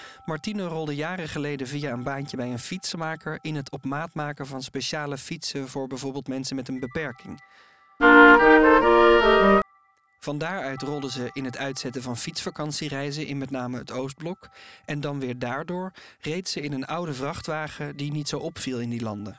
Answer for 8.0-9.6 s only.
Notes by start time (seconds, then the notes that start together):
8.00 A#3 D4 F4 A#4
8.38 D#3 D#4 G4
8.61 A4 C5
8.80 A#3 F4 A#4 D5
9.19 A3 G4 D#5
9.40 G3